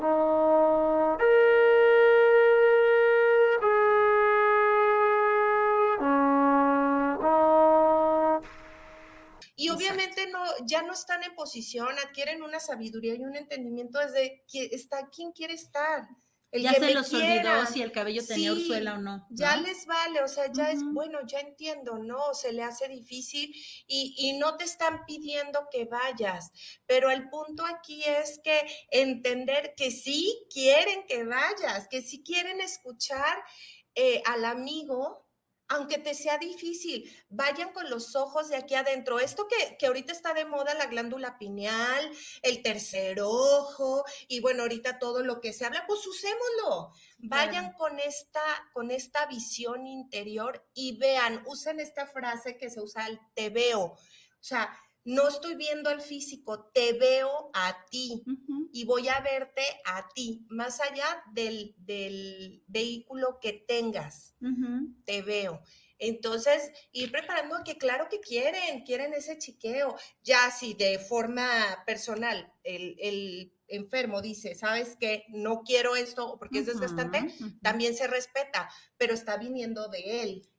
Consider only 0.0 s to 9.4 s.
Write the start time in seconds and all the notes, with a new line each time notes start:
0.00 D#4
1.18 A#4
3.61 G#4
5.99 C#4
7.22 D#4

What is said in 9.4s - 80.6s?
Y obviamente no, ya no están en posición, adquieren una sabiduría y un entendimiento desde que está quien quiere estar ya se los olvidó si el cabello tenía ursuela o no, Ya les vale, o sea, ya es bueno, ya entiendo, ¿no? Se le hace difícil y, y, no te están pidiendo que vayas, pero el punto aquí es que entender que sí quieren que vayas, que sí quieren escuchar eh, al amigo aunque te sea difícil, vayan con los ojos de aquí adentro. Esto que, que, ahorita está de moda, la glándula pineal, el tercer ojo, y bueno, ahorita todo lo que se habla, pues usémoslo. Vayan con, esta, con esta visión interior y vean, usen esta frase que se usa, el te veo. O sea, no estoy viendo al físico, te veo a ti y voy a verte a ti, más allá del, vehículo que tengas, te veo. Entonces, ir preparando que claro que quieren, quieren ese chiqueo. Ya si de forma personal el, enfermo dice, sabes que no quiero esto porque es desgastante, también se respeta, pero está viniendo de él.